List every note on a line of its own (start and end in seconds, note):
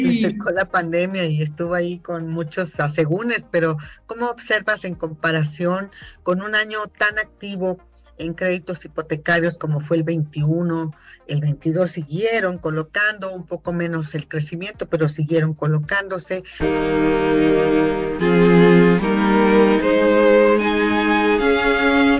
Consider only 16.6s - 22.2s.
16.60 18.19 D#3
16.60 18.19 G3
16.60 18.19 A#3
16.60 18.19 D#4
18.19 18.99 F3
18.19 18.99 C4
18.19 18.99 F4
18.19 18.99 G#4
18.99 19.79 G3
18.99 19.80 A#3
18.99 20.62 D#4
18.99 19.81 A#4
19.80 20.60 G#3
19.80 21.41 G#3
19.80 20.58 C5
20.58 21.39 D#4
20.58 22.20 G#4
20.58 21.38 G#5
21.38 22.19 C#4
21.38 22.20 C#4
21.38 22.18 F5